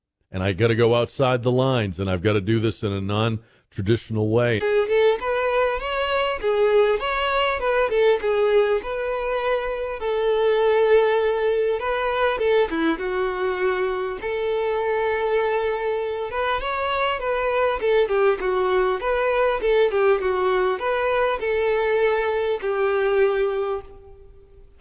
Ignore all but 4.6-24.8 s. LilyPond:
\new Staff \with { instrumentName = "violin" } { \time 4/4 \tempo 4 = 100 gis'8 a'8 b'4 cis''4 gis'4 | cis''4 b'8 a'8 gis'4 b'4~ | b'4 a'2. | b'4 a'8 e'8 fis'2 |
a'2.~ a'8 b'8 | cis''4 b'4 a'8 g'8 fis'4 | b'4 a'8 g'8 fis'4 b'4 | a'2 g'2 | }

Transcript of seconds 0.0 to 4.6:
And I got to go outside the lines and I've got to do this in a non traditional way.